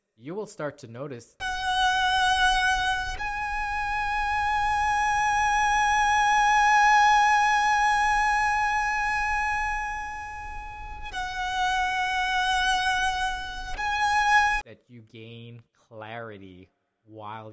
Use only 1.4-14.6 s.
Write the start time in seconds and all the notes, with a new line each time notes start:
1.40 F#5
3.18 G#5
11.11 F#5
13.76 G#5